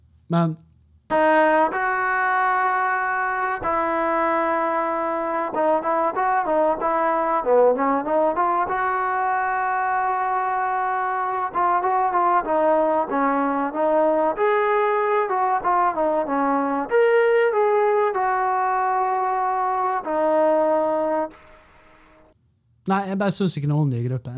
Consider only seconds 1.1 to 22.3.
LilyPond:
\new Staff \with { instrumentName = "trombone" } { \time 4/4 \tempo 4 = 95 dis'4 fis'2. | e'2. dis'8 e'8 | fis'8 dis'8 e'4 b8 cis'8 dis'8 f'8 | fis'1~ |
fis'8 f'8 fis'8 f'8 dis'4 cis'4 | dis'4 gis'4. fis'8 f'8 dis'8 | cis'4 ais'4 gis'4 fis'4~ | fis'2 dis'2 | }